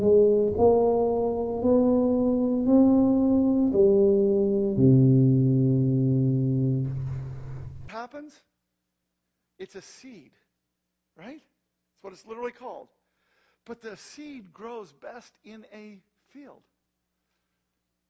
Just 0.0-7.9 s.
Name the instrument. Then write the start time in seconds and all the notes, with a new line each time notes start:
tuba
0.00 G#3
0.57 A#3
1.62 B3
2.66 C4
3.73 G3
4.77 C3